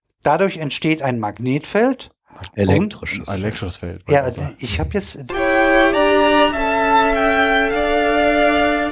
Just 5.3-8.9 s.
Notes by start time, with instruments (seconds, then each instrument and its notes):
5.30 cello E4, viola G4, violin G5
5.37 violin C#5
5.92 cello D4, violin D5 A#5
6.52 cello C#4, viola A4, violin E5 A5
7.14 violin G5
7.70 cello D4, violin D5 F5